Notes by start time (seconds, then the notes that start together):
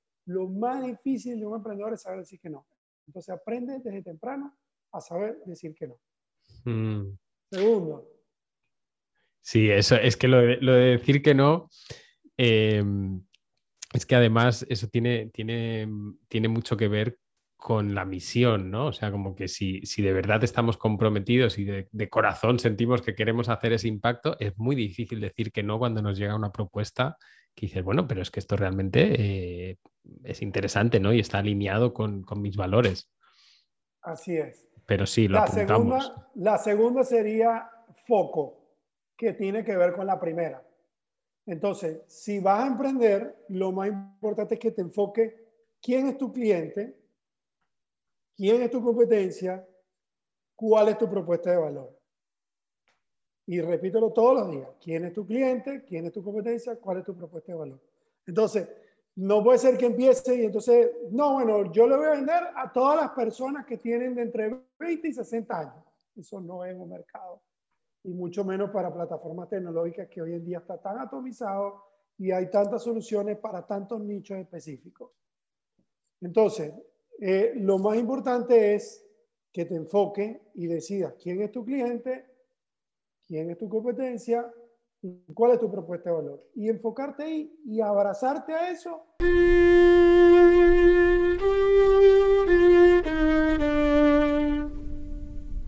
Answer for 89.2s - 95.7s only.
89.20 F4
91.40 G4
92.47 F4
93.04 D#4
93.58 D4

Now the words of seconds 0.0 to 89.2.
Lo más difícil de un emprendedor es saber decir que no. Entonces aprende desde temprano a saber decir que no. Mm. Segundo. Sí, eso es que lo de, decir que no, em, es que además eso tiene, tiene, tiene mucho que ver con la misión, ¿no? O sea, como que si, si de verdad estamos comprometidos y de, corazón sentimos que queremos hacer ese impacto, es muy difícil decir que no cuando nos llega una propuesta que dices, bueno, pero es que esto realmente eh, es interesante, ¿no? Y está alineado con, mis valores. Así es. Pero sí, lo la apuntamos. Segunda, la segunda sería foco, que tiene que ver con la primera. Entonces, si vas a emprender, lo más importante es que te enfoques quién es tu cliente, quién es tu competencia, cuál es tu propuesta de valor. Y repítelo todos los días. ¿Quién es tu cliente? ¿Quién es tu competencia? ¿Cuál es tu propuesta de valor? Entonces, no puede ser que empiece y entonces, no, bueno, yo le voy a vender a todas las personas que tienen de entre 20 y 60 años. Eso no es un mercado. Y mucho menos para plataformas tecnológicas que hoy en día está tan atomizado y hay tantas soluciones para tantos nichos específicos. Entonces, eh, lo más importante es que te enfoque y decidas quién es tu cliente, quién es tu competencia cuál es tu propuesta de valor. Y enfocarte ahí y abrazarte a eso